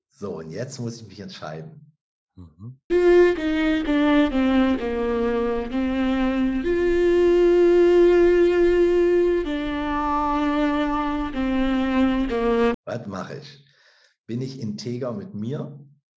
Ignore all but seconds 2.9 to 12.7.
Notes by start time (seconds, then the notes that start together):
2.90 F4
3.36 D#4
3.86 D4
4.30 C4
4.79 A#3
5.70 C4
6.63 F4
9.45 D4
11.33 C4
12.30 A#3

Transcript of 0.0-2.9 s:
So, und jetzt muss ich mich entscheiden. Mhm.